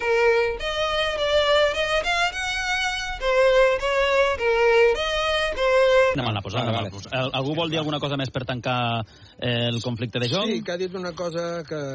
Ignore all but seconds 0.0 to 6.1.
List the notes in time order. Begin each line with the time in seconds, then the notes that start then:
0.00 A#4
0.59 D#5
1.17 D5
1.74 D#5
2.03 F5
2.32 F#5
3.20 C5
3.79 C#5
4.38 A#4
4.95 D#5
5.56 C5